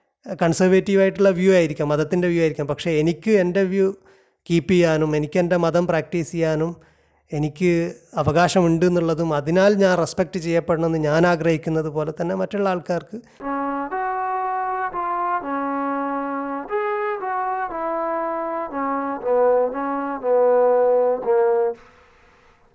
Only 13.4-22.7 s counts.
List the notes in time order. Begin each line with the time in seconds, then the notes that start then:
13.40 C#4
13.90 F#4
14.92 F4
15.41 C#4
16.68 G#4
17.20 F#4
17.69 E4
18.70 C#4
19.21 B3
19.71 C#4
20.20 B3
21.24 A#3